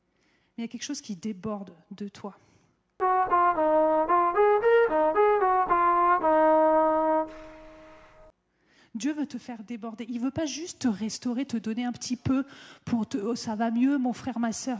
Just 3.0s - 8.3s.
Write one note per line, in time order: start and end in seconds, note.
3.00 3.27 F#4
3.30 3.55 F4
3.55 4.07 D#4
4.07 4.34 F4
4.34 4.60 G#4
4.61 4.88 A#4
4.89 5.14 D#4
5.14 5.40 G#4
5.40 5.67 F#4
5.68 6.21 F4
6.21 7.27 D#4